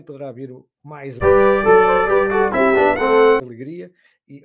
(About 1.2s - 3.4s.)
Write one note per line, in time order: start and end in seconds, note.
1.20 1.66 G3
1.20 1.65 G4
1.20 1.63 B4
1.20 2.52 D5
1.63 2.07 F#3
1.63 1.85 A4
1.63 2.07 A4
1.86 2.08 C5
2.07 2.51 G3
2.07 2.30 G4
2.07 2.31 B4
2.30 2.52 F#4
2.30 2.53 A4
2.52 2.75 C4
2.52 2.74 E4
2.52 2.95 G4
2.52 2.95 E5
2.75 2.96 B3
2.75 2.97 D4
2.95 3.40 A3
2.95 3.40 C4
2.95 3.40 A4
2.95 3.40 F#5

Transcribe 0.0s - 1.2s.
poderá vir mais